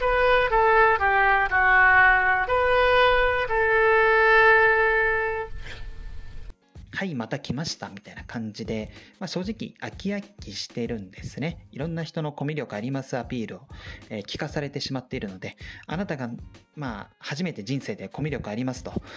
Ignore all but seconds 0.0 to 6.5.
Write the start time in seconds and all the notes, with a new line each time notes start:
0.00 B4
0.50 A4
0.99 G4
1.50 F#4
2.47 B4
3.48 A4